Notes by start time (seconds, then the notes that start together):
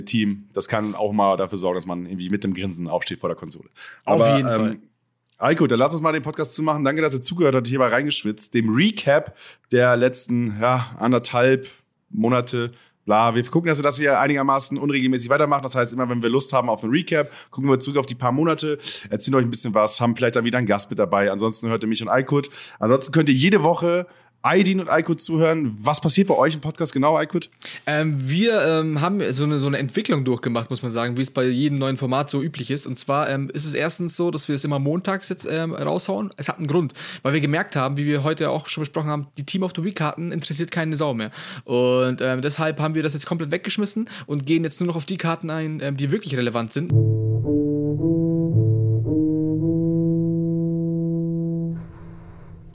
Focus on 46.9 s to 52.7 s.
46.90 A2
47.44 D3
47.99 E3
48.51 A2
49.06 D#3
49.59 E3